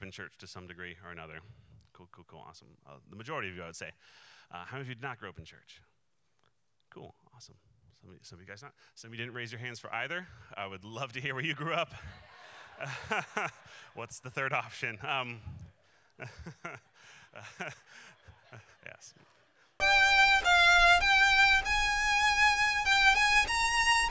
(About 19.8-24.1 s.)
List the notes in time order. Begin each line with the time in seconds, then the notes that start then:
19.80 G5
20.44 F5
21.00 G5
21.65 G#5
22.85 G5
23.15 G#5
23.47 A#5